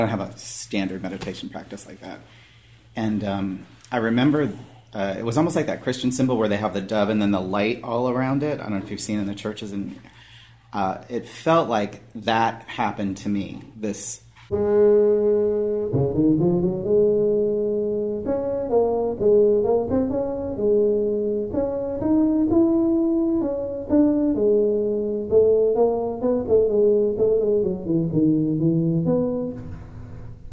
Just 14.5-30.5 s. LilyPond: \new Staff \with { instrumentName = "tuba" } { \time 4/4 \tempo 4 = 128 gis2. cis8 dis8 | f8 fis8 gis2. | cis'4 ais4 gis4 ais8 c'8 | cis'4 gis2 cis'4 |
dis'4 e'2 cis'4 | d'4 gis2 a4 | ais4 b8 a8 gis4 a8 gis8 | fis8 e8 dis4 e4 b4 | }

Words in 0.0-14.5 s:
don't have a standard meditation practice like that. And um, I remember uh, it was almost like that Christian symbol where they have the dove and then the light all around it. I don't know if you've seen in the churches, and uh, it felt like that happened to me. This